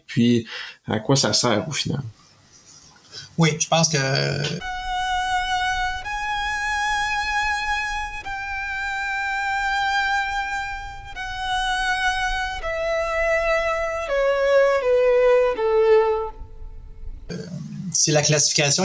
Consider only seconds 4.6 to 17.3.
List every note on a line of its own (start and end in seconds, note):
4.60 6.04 F#5
6.04 8.23 G#5
8.24 11.15 G5
11.15 12.61 F#5
12.62 14.08 E5
14.08 14.81 C#5
14.81 15.54 B4
15.56 16.29 A4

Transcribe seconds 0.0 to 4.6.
puis à quoi ça sert au final? Oui, je pense que